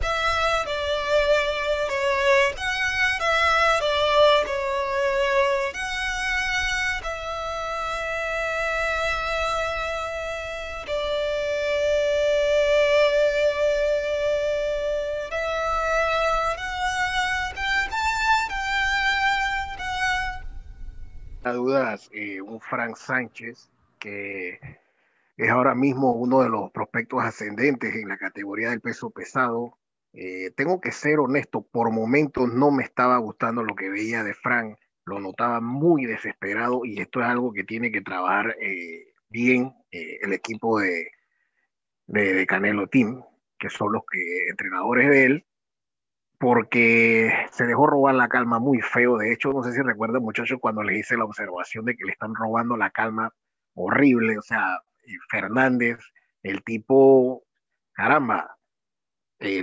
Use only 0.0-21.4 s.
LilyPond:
\new Staff \with { instrumentName = "violin" } { \time 4/4 \tempo 4 = 94 e''4 d''2 cis''4 | fis''4 e''4 d''4 cis''4~ | cis''4 fis''2 e''4~ | e''1~ |
e''4 d''2.~ | d''1 | e''2 fis''4. g''8 | a''4 g''2 fis''4 | }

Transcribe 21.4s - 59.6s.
a dudas, un Frank Sánchez que es ahora mismo uno de los prospectos ascendentes en la categoría del peso pesado. Eh, tengo que ser honesto, por momentos no me estaba gustando lo que veía de Frank, lo notaba muy desesperado y esto es algo que tiene que trabajar eh, bien eh, el equipo de, de, Canelo Team, que son los que, entrenadores de él, porque se dejó robar la calma muy feo. De hecho, no sé si recuerdan, muchachos, cuando le hice la observación de que le están robando la calma horrible. O sea, Fernández, el tipo, caramba, eh,